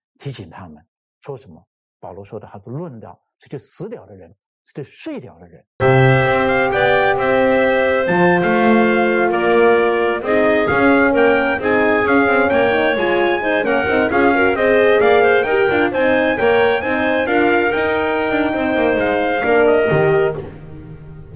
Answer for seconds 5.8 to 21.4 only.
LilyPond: <<
  \new Staff \with { instrumentName = "trumpet" } { \time 4/4 \tempo 4 = 132 e''4. f''8 g''4 e''4~ | e''4 a''8. f''2 d''16~ | d''4.~ d''16 dis''4 f''4 g''16~ | g''8. gis''4 f''4 g''4 gis''16~ |
gis''4~ gis''16 fis''4 f''4 dis''8.~ | dis''16 f''4 g''4 gis''4 g''8.~ | g''16 gis''4 f''4 g''4.~ g''16~ | g''4 f''4. dis''4. | }
  \new Staff \with { instrumentName = "clarinet" } { \time 4/4 c''2 d''4 c''4~ | c''2.~ c''8. ais'16~ | ais'4.~ ais'16 gis'2 ais'16~ | ais'8. gis'2 cis''4~ cis''16~ |
cis''8. c''8 ais'4 gis'8 ais'8 c''8.~ | c''16 d''8 c''8 ais'4 c''4 cis''8.~ | cis''16 c''4 ais'2~ ais'8. | c''2 ais'2 | }
  \new Staff \with { instrumentName = "horn" } { \time 4/4 g'1~ | g'4 f'2.~ | f'4.~ f'16 dis'4 cis'4~ cis'16~ | cis'8. dis'4 cis'4. dis'8 f'16~ |
f'8. dis'8 cis'8 dis'8 f'8 fis'8 gis'8.~ | gis'4~ gis'16 g'8 f'8 dis'4 ais'8.~ | ais'16 dis'4 f'4 dis'4.~ dis'16~ | dis'2 d'4 g'4 | }
  \new Staff \with { instrumentName = "double bass" } { \time 4/4 c4 c'4 b4 c'4~ | c'4 f8. a2 ais16~ | ais4.~ ais16 c'4 cis'4 ais16~ | ais8. c'4 cis'8 c'8 ais4 gis16~ |
gis4~ gis16 ais8 c'8 cis'4 c'8.~ | c'16 ais4 dis'8 d'8 c'4 ais8.~ | ais16 c'4 d'4 dis'4~ dis'16 d'8 | c'8 ais8 gis4 ais4 dis4 | }
>>